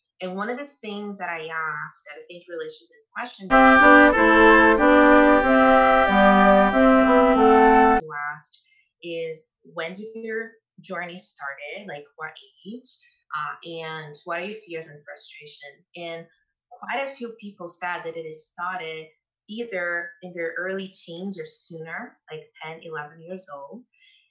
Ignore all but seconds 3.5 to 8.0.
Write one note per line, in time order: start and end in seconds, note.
3.50 3.79 C4
3.50 3.80 C4
3.50 4.11 G4
3.50 3.79 E5
3.80 4.13 B3
3.80 4.12 D4
3.80 4.14 D5
4.11 4.77 E4
4.11 4.75 A4
4.11 4.78 C5
4.17 4.79 A3
4.77 5.42 B3
4.77 5.41 D4
4.77 7.35 G4
4.77 5.42 D5
5.42 6.06 C4
5.42 6.07 C4
5.42 6.06 E5
6.06 6.72 G3
6.06 6.72 B3
6.06 6.70 D5
6.71 7.04 C4
6.71 8.00 C4
6.71 7.36 E5
7.06 7.35 B3
7.35 7.99 A3
7.35 8.00 A4
7.35 8.00 F#5